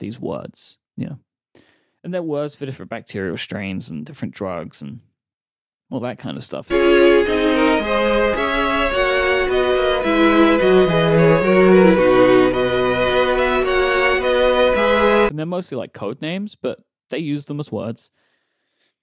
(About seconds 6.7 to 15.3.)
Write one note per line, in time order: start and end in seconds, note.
6.70 7.25 C#4
6.70 7.25 F4
6.70 7.54 G#4
6.70 7.25 C#5
7.25 7.77 C4
7.25 7.79 D#4
7.25 8.36 D#5
7.54 7.82 A#4
7.77 8.33 G#3
7.77 8.90 G#4
7.85 8.36 C5
8.35 8.91 C#4
8.35 9.47 C#5
8.35 8.91 E5
8.92 9.47 A#3
8.92 10.03 F#4
8.92 9.49 F#5
9.47 9.75 B3
9.47 11.41 B4
9.47 10.03 D#5
9.75 10.03 A#3
10.03 10.59 G#3
10.03 10.59 E4
10.03 10.58 E5
10.59 10.86 F#3
10.59 10.87 F#4
10.59 11.15 D#5
10.86 11.41 E3
10.86 11.43 G#4
11.17 11.72 C#5
11.41 11.97 F#3
11.41 11.84 F#4
11.41 11.96 A#4
11.72 12.53 B4
11.84 11.98 E4
11.96 13.08 B2
11.96 12.52 D#4
11.96 12.50 F#4
12.50 14.74 F#4
12.50 13.61 B4
12.50 13.36 D#5
13.09 13.61 B3
13.36 13.64 E5
13.61 14.17 A#3
13.61 14.19 C#5
13.61 14.22 F#5
14.17 14.72 B3
14.17 15.29 B4
14.17 14.74 D#5
14.74 15.29 G#3
14.74 15.29 G#4
14.74 15.29 E5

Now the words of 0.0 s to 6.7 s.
These words, you know, and they're words for different bacterial strains and different drugs and all that kind of stuff.